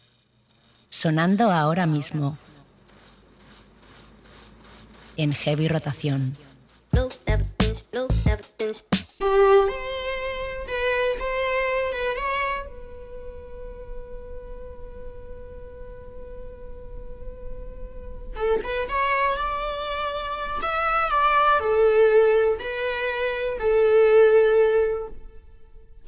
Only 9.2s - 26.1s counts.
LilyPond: \new Staff \with { instrumentName = "viola" } { \time 4/4 \tempo 4 = 121 g'4 c''2 b'4 | c''4. b'8 cis''4 b'4~ | b'1~ | b'1~ |
b'2~ b'8 a'8 b'8 cis''8~ | cis''8 d''2~ d''8 e''4 | d''4 a'2 b'4~ | b'4 a'2. | }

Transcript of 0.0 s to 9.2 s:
Sonando ahora mismo. En heavy rotación. Low evidence, low evidence,